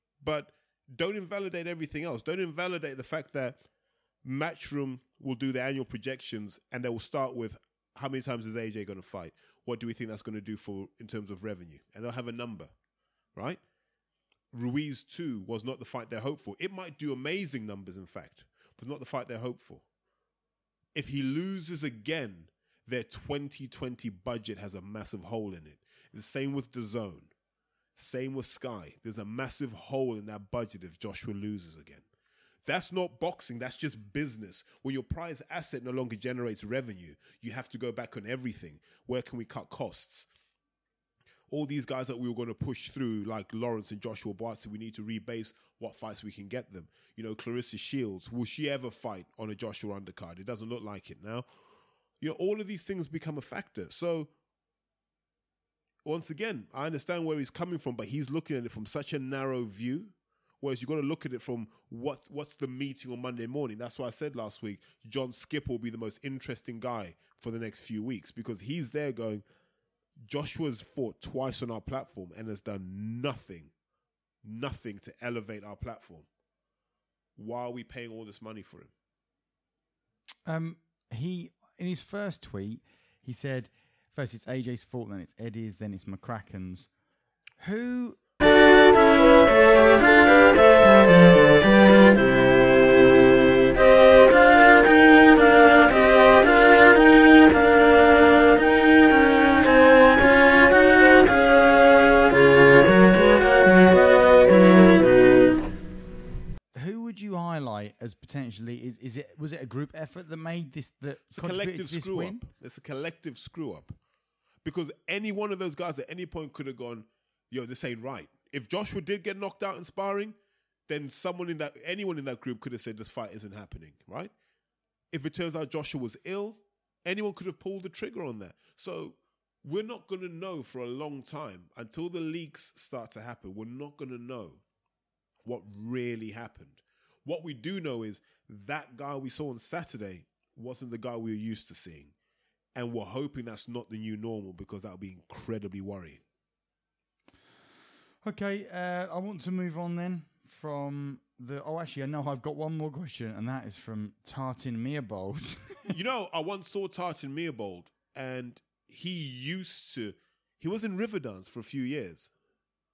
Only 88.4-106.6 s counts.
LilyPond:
<<
  \new Staff \with { instrumentName = "clarinet" } { \time 4/4 \tempo 4 = 112 d''4 e''2 f''4 | e''4 d''2 c''4~ | c''2 dis''4 f''4 | g''4 f''4 dis''4 f''4 |
g''4 f''2 g''4~ | g''4 gis''2 fis''4 | f''2 cis''2 | fis''4 dis''4 cis''4 b'4 | }
  \new Staff \with { instrumentName = "horn" } { \time 4/4 a'4. b'8 cis''4 a'8 b'8 | c''2 b'4 g'4~ | g'2 c''4. ais'8~ | ais'2 c''4 ais'4~ |
ais'1~ | ais'4 c''4 cis''4. c''8 | cis''2 gis'4 ais'8 b'8 | cis''4. b'4 ais'8 fis'4 | }
  \new Staff \with { instrumentName = "cello" } { \time 4/4 fis'4 e'4 a'8 g'8 f'8 g'8 | a'2 g'8 f'8 e'4~ | e'2 g'4 f'4 | dis'4 d'4 g'4 f'4 |
dis'4 d'2 dis'4~ | dis'2 f'4 fis'4 | gis'2 f'4 fis'4~ | fis'2 e'4 dis'4 | }
  \new Staff \with { instrumentName = "cello" } { \time 4/4 d'4 cis'4 a4 d'4 | a8 g8 f8 d8 g4 c4~ | c2 c'4 d'4 | dis'4 ais4 c'4 d'4 |
dis'4 ais2 dis'4 | cis'4 c'4 cis'4 dis'4 | cis'2 cis4 fis8 gis8 | ais8 fis8 b4 fis4 b,4 | }
>>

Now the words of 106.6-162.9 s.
who would you highlight as potentially is is it was it a group effort that made this that It's a collective screw win? up. It's a collective screw up. Because any one of those guys at any point could have gone, yo, this ain't right. If Joshua did get knocked out in sparring, then someone in that anyone in that group could have said this fight isn't happening, right? If it turns out Joshua was ill, anyone could have pulled the trigger on that. So we're not going to know for a long time until the leaks start to happen. We're not going to know what really happened. What we do know is that guy we saw on Saturday wasn't the guy we were used to seeing. And we're hoping that's not the new normal because that would be incredibly worrying. Okay, uh, I want to move on then from the. Oh, actually, I know I've got one more question, and that is from Tartin Meerbold. you know, I once saw Tartan Meerbold, and he used to. He was in Riverdance for a few years.